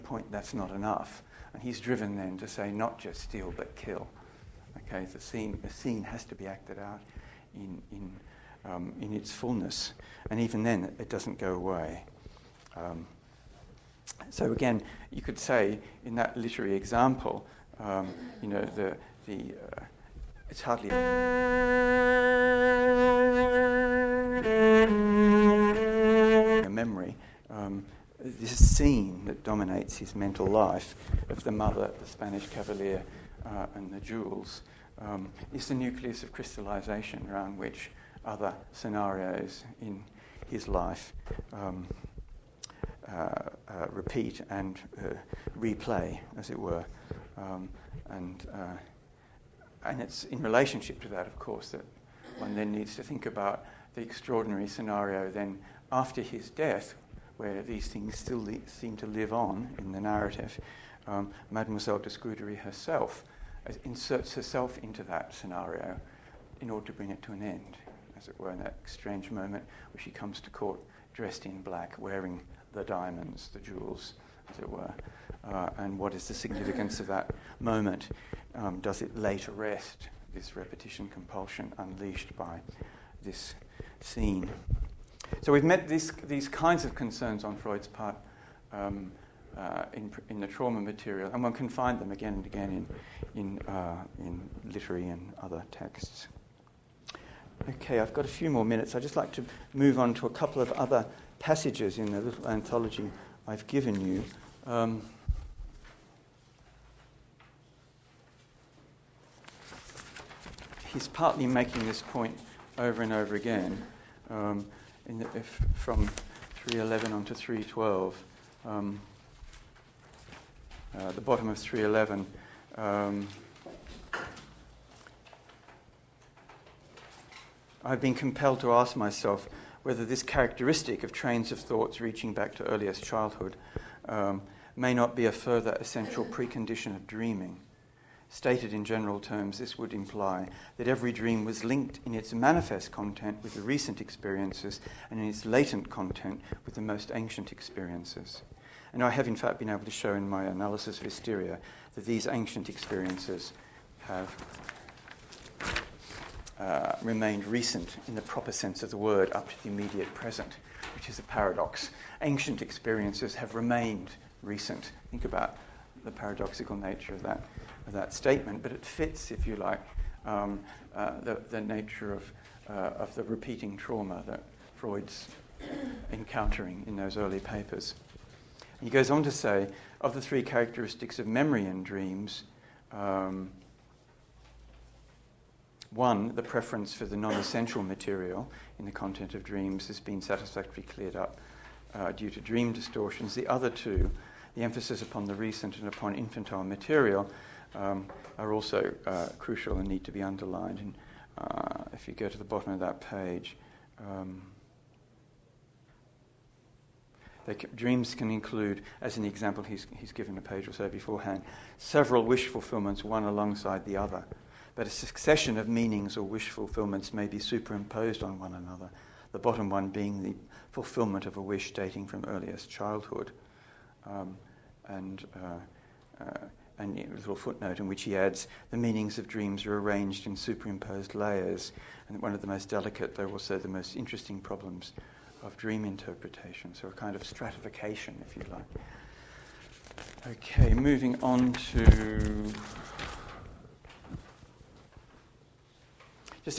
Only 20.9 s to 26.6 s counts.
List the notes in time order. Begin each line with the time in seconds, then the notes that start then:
20.90 B3
24.43 A3
24.87 G#3
25.74 A3